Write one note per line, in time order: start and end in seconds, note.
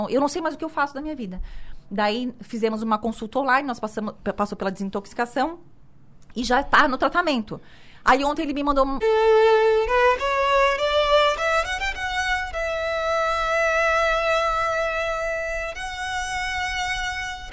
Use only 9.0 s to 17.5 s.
9.00 9.87 A4
9.87 10.16 B4
10.19 10.78 C#5
10.78 11.36 D5
11.37 11.64 E5
11.64 11.79 F#5
11.79 11.94 G5
11.94 12.52 F#5
12.52 15.75 E5
15.75 17.51 F#5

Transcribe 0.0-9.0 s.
não, eu não sei mais o que eu faço da minha vida. Daí fizemos uma consulta online, nós passamos passou pela desintoxicação e já está no tratamento. Aí ontem ele me mandou